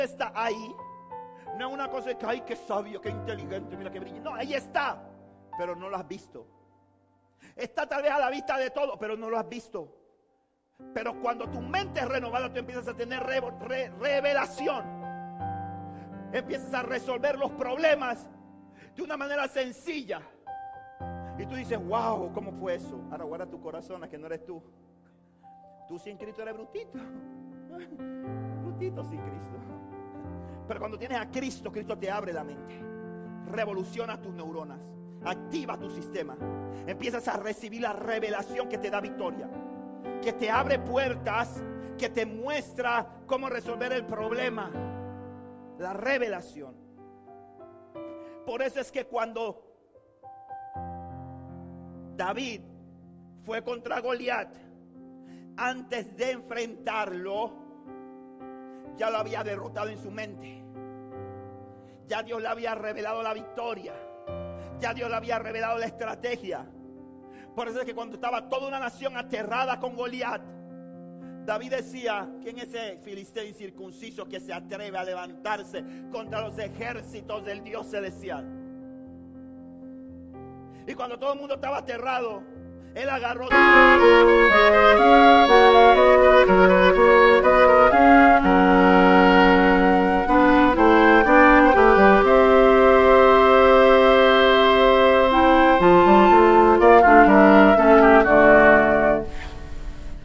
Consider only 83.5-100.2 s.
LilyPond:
<<
  \new Staff \with { instrumentName = "flute" } { \time 4/4 \tempo 4 = 122 cis''2 dis''4 f''4 | fis''8 f''8 dis''4 cis''2 | dis''4 f''4 fis''2~ | fis''2~ fis''8. g''4~ g''16~ |
g''4.~ g''16 e''2~ e''16~ | e''1 | g''4 a''2 f''4 | e''2 d''2 | }
  \new Staff \with { instrumentName = "oboe" } { \time 4/4 gis'4 ais'8 cis''4 c''8 cis''4~ | cis''4. b'8 ais'8 b'8 cis''4 | b'8 ais'8 gis'4 ais'2~ | ais'4.~ ais'16 b'4 c''4 d''16~ |
d''8 c''16 b'4 c''2~ c''16~ | c''1~ | c''2. d''8 f'8 | ais'4 a'8 g'8 fis'2 | }
  \new Staff \with { instrumentName = "clarinet" } { \time 4/4 f'2 gis'2 | fis'1~ | fis'4 cis'2.~ | cis'4.~ cis'16 d'4 e'4 d'16~ |
d'8. g'2.~ g'16~ | g'1 | e'4 f'2~ f'8 d'8~ | d'4 cis'4 a2 | }
  \new Staff \with { instrumentName = "bassoon" } { \time 4/4 cis'8 c'8 ais4 gis4 cis'4 | ais4 b4 fis4 ais4 | b4 cis'4 fis2~ | fis4.~ fis16 b4 a4 b16~ |
b8. a8 g8 c'2~ c'16~ | c'1~ | c'4 f8 g8 a4 ais8 a8 | g4 a4 d2 | }
>>